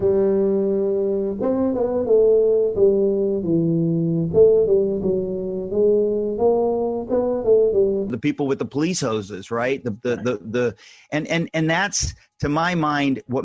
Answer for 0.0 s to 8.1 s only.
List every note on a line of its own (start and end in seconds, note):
0.00 1.36 G3
1.40 1.74 C4
1.74 2.06 B3
2.06 2.75 A3
2.75 3.43 G3
3.43 4.29 E3
4.33 4.66 A3
4.66 5.01 G3
5.02 5.70 F#3
5.70 6.38 G#3
6.38 7.07 A#3
7.10 7.44 B3
7.44 7.72 A3
7.72 8.07 G3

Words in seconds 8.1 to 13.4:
the people with the police hoses right? The, the, the, the and and and that's to my mind what